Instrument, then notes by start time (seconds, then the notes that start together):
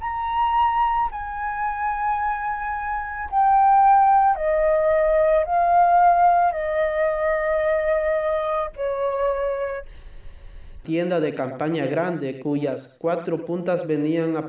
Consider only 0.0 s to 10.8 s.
flute
0.00 A#5
1.11 G#5
3.30 G5
4.35 D#5
5.45 F5
6.52 D#5
8.76 C#5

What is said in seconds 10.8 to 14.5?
tienda de campaña grande cuyas cuatro puntas venían a